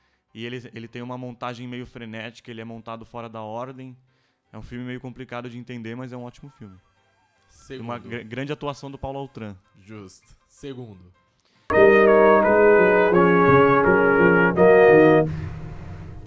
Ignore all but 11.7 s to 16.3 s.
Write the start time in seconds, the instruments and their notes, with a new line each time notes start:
11.70 tuba G3, trombone D#4, horn A#4, trumpet D#5
12.06 trumpet C#5
12.43 tuba G#3, horn G#4, trumpet B4
12.77 tuba F#3
13.10 tuba F3, trombone C#4, trumpet C#5
13.47 tuba C#3
13.84 tuba F#3, trumpet A#4
14.18 tuba F3
14.54 tuba F#3, trombone A#3, horn F#4, trumpet D#5
14.88 tuba D#3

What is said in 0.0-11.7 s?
E ele, ele tem uma montagem meio frenética, ele é montado fora da ordem. É um filme meio complicado de entender, mas é um ótimo filme. Segundo. Uma gr- grande atuação do Paulo Altran. Justo. Segundo.